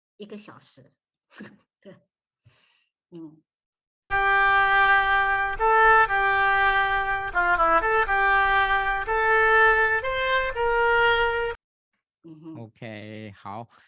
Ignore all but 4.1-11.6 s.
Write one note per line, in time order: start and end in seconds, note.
4.10 5.56 G4
5.59 6.08 A4
6.08 7.32 G4
7.33 7.57 F4
7.57 7.81 E4
7.81 8.06 A4
8.06 9.06 G4
9.07 10.02 A4
10.02 10.52 C5
10.55 11.54 A#4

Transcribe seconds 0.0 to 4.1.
一个小时。对，嗯，